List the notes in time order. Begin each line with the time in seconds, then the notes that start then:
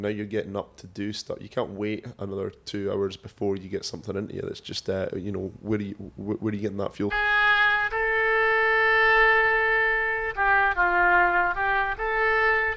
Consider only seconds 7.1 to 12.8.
7.10 G#4
7.91 A4
10.35 G4
10.75 F4
11.54 G4
11.98 A4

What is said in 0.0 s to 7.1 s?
Now you're getting up to do stuff. You can't wait another two hours before you get something into you. That's just uh, you know where are you where, where are you getting that fuel